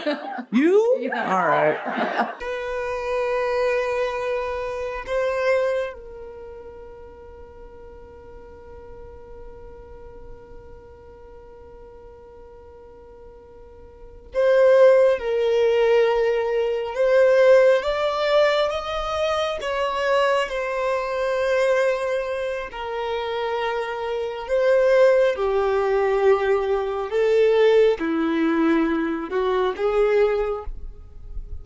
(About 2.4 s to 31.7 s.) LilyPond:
\new Staff \with { instrumentName = "violin" } { \time 4/4 \tempo 4 = 68 b'2. c''4 | ais'1~ | ais'1~ | ais'4. c''4 ais'4.~ |
ais'8 c''4 d''4 dis''4 cis''8~ | cis''8 c''2~ c''8 ais'4~ | ais'4 c''4 g'2 | a'4 e'4. fis'8 gis'4 | }